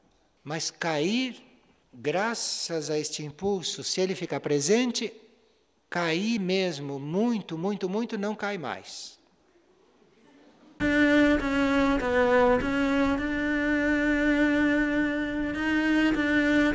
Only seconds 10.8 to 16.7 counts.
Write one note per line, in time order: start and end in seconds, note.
10.80 11.39 D4
11.40 11.99 C#4
12.00 12.60 B3
12.61 13.18 C#4
13.18 15.54 D4
15.54 16.14 D#4
16.14 16.74 D4